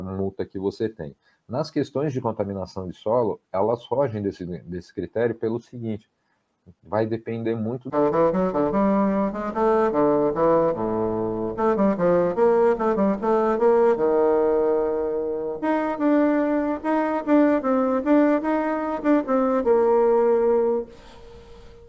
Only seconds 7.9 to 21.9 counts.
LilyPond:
\new Staff \with { instrumentName = "bassoon" } { \time 4/4 \tempo 4 = 148 d8 e8 fis8 d8 g4. gis8 | a4 d4 e4 a,4~ | a,4 a8 g8 f4 ais4 | a8 g8 a4 ais4 dis4~ |
dis2. dis'4 | d'2 dis'4 d'4 | c'4 d'4 dis'4. d'8 | c'4 ais2. | }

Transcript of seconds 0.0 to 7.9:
multa que você tem. Nas questões de contaminação de solo, elas fogem desse, desse critério pelo seguinte: vai depender muito